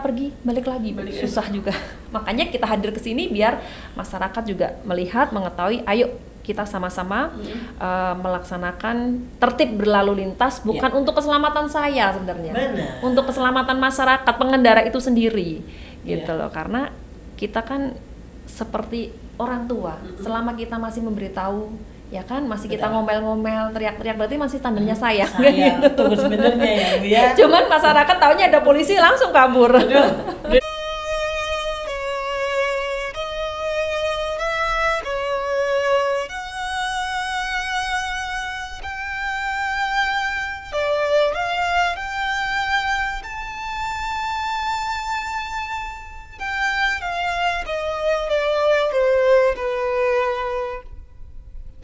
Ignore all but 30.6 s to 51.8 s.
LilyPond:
\new Staff \with { instrumentName = "violin" } { \time 4/4 \tempo 4 = 95 dis''2 cis''2 | dis''2 e''4 cis''4~ | cis''4 fis''2.~ | fis''4 g''2. |
d''4 f''4 g''2 | a''1~ | a''4 g''4 f''4 dis''4 | d''4 c''4 b'2 | }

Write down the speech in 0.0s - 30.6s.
pergi balik lagi. Balik susah juga. Makanya kita hadir ke sini biar masyarakat juga melihat mengetahui ayo kita sama-sama eh, melaksanakan tertib berlalu lintas bukan untuk keselamatan saya sebenarnya. Benar. untuk keselamatan masyarakat pengendara itu sendiri. Gitu Iya. loh. Karena kita kan seperti orang tua. Selama kita masih memberitahu ya kan masih kita ngomel-ngomel teriak-teriak berarti masih tandanya saya Saya tunggu sebenarnya ya Bu ya. cuman masyarakat taunya ada polisi langsung kabur Aduh, udah